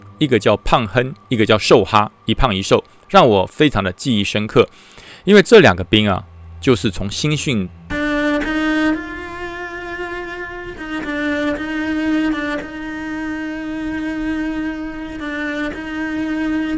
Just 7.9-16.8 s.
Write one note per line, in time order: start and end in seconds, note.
7.90 8.41 D4
8.44 8.94 D#4
8.94 10.76 F4
10.77 11.03 D#4
11.04 11.56 D4
11.56 12.33 D#4
12.33 12.59 D4
12.61 15.19 D#4
15.19 15.72 D4
15.74 16.78 D#4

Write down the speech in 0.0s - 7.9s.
一个叫胖亨，一个叫瘦哈，一胖一瘦，让我非常的记忆深刻。因为这两个兵啊，就是从新训